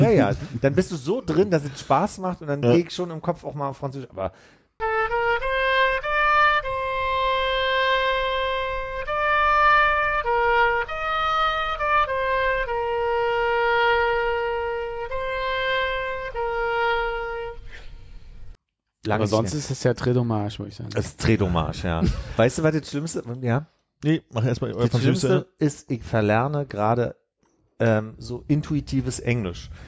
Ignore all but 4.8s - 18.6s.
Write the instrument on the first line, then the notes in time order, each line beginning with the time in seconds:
oboe
4.80 A4
5.09 A#4
5.40 C5
6.02 D5
6.63 C5
9.06 D5
10.24 A#4
10.87 D#5
11.78 D5
12.06 C5
12.66 A#4
15.09 C5
16.34 A#4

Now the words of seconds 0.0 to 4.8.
Ja, ja, dann bist du so drin, dass es Spaß macht und dann Ja. gehe ich schon im Kopf auch mal auf Französisch, aber